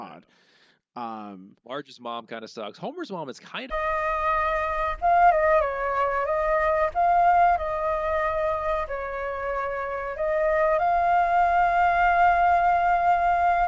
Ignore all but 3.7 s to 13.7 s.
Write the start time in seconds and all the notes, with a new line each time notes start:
3.70 D#5
5.01 F5
5.31 D#5
5.61 C#5
6.25 D#5
6.94 F5
7.57 D#5
8.87 C#5
10.16 D#5
10.78 F5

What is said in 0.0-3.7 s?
Todd. Um, Marge's mom kind of sucks. Homer's mom is kind